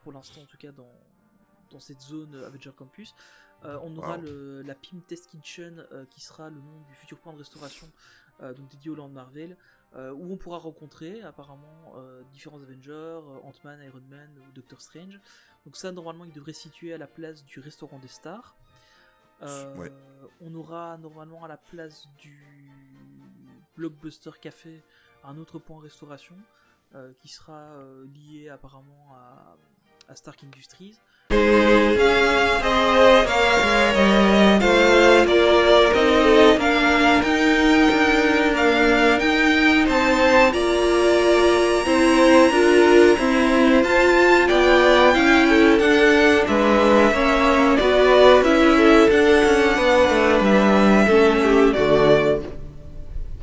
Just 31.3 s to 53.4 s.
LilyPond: <<
  \new Staff \with { instrumentName = "violin" } { \time 4/4 \tempo 4 = 91 c''4 f''4 dis''4 f''4 | dis''4 f''4 d''4 dis''4 | f''4 g''2 f''4 | g''4 a''4 ais''2~ |
ais''2. a''4 | g''2 fis''4 e''4~ | e''4 d''4 e''4 fis''4~ | fis''4 e''2 d''4 | }
  \new Staff \with { instrumentName = "violin" } { \time 4/4 gis'2 c''4 cis''4~ | cis''4 c''4 ais'4. a'8 | ais'1~ | ais'4 c''4 d''2 |
c''4 ais'4 c''2 | d''4 f''8 a'4. b'4 | cis''4 b'4. a'4. | b'2 a'8 g'8 fis'4 | }
  \new Staff \with { instrumentName = "viola" } { \time 4/4 dis'4 cis'4 gis'4 ais'4~ | ais'4 f'2 dis'4 | d'4 dis'2 ais4 | dis'2 f'2 |
e'4 f'4 c'4 f'4~ | f'4 e'4 d'2 | cis'4 fis'4 e'4 d'4~ | d'2 cis'4 a4 | }
  \new Staff \with { instrumentName = "cello" } { \time 4/4 gis4 cis'4 c'4 ais8 gis8 | g4 a4 ais4 c'4 | ais4 dis'4 d'2 | dis'4 c'4 ais2 |
c'4 d'4 e'4 f'4 | b4 cis'4 d'4 gis4 | ais4 b4 cis'4 d'8 cis'8 | b8 a8 g4 a4 d4 | }
>>